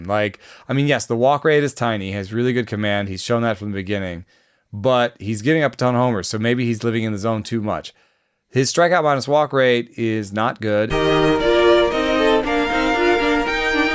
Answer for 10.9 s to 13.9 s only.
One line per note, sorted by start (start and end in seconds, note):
10.90 11.40 D#3
10.90 11.41 G4
10.90 12.18 A#4
10.90 11.39 D#5
11.40 11.91 A#3
11.40 11.90 F4
11.40 11.90 D5
11.90 12.43 C4
11.90 12.41 D#4
11.90 12.42 D#5
12.18 12.43 A4
12.43 12.69 A#3
12.43 12.69 D4
12.43 13.95 A#4
12.43 13.45 F5
12.69 12.94 C4
12.69 12.94 D#4
12.94 13.19 D4
12.94 13.19 F4
13.19 13.45 A#3
13.19 13.44 D4
13.45 13.95 D#4
13.45 13.73 D#4
13.45 13.95 G5
13.73 13.86 D4
13.86 13.95 D#4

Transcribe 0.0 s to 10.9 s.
Like, I mean, yes, the walk rate is tiny. He has really good command. He's shown that from the beginning, but he's giving up a ton of homers. So maybe he's living in the zone too much. His strikeout minus walk rate is not good.